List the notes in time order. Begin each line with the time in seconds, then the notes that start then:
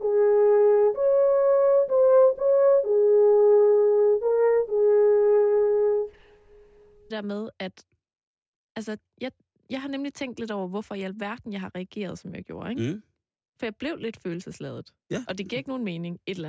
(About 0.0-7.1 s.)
0.00 G#4
0.94 C#5
1.88 C5
2.38 C#5
2.84 G#4
4.21 A#4
4.68 G#4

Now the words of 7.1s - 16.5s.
der med, at... Altså, jeg, jeg har nemlig tænkt lidt over, hvorfor i alverden jeg har reageret, som jeg gjorde. Ikke? Mm. For jeg blev lidt følelsesladet. Ja. Og det giver ikke nogen mening et eller